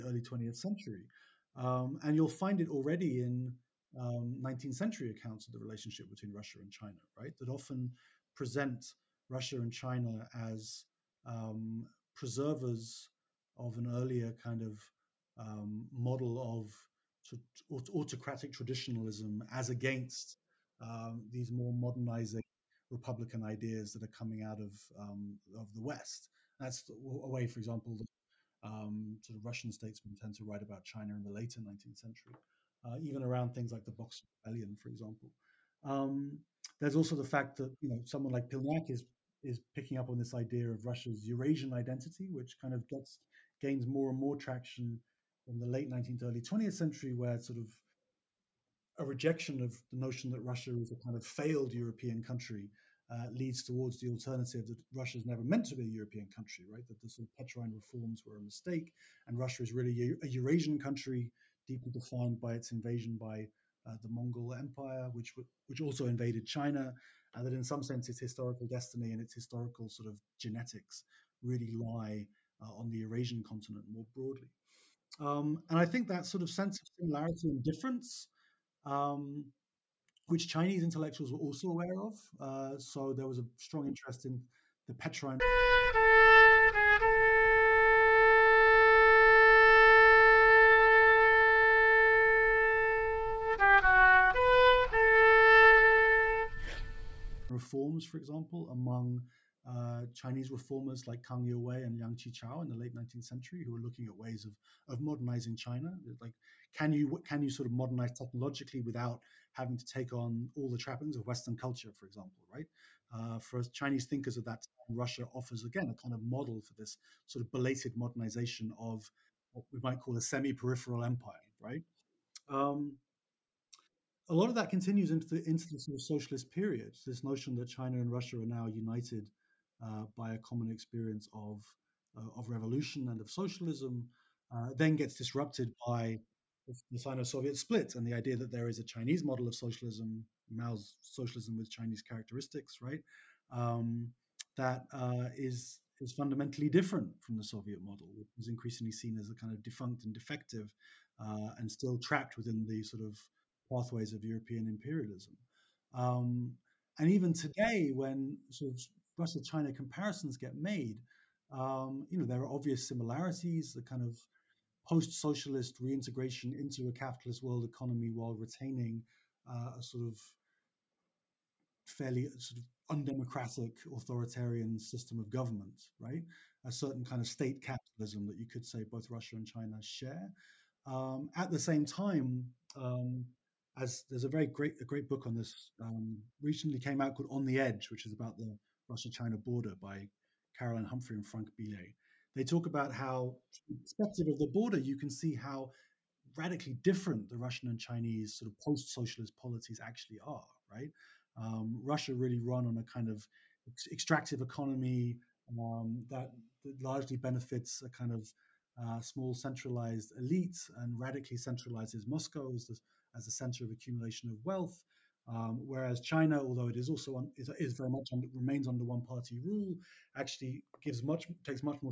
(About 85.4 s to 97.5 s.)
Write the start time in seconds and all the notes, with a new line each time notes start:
85.40 B4
85.93 A4
86.73 G#4
87.00 A4
93.58 G4
93.81 F#4
94.34 B4
94.91 A4